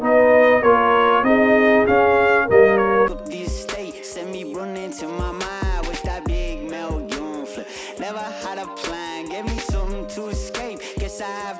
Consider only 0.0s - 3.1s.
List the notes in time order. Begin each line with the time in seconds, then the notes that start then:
0.00 B3 D#4 B4 D#5
0.60 A#3 F4 A#4 C#5
1.22 C4 D#4 G#4 D#5
1.86 C#4 F5
2.45 G3 A#3 A#4 D#5
2.77 C#5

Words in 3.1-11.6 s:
up the estate, send me running to my mind that big Mel Young flip. Never had a plan, gave me something to escape. Guess I have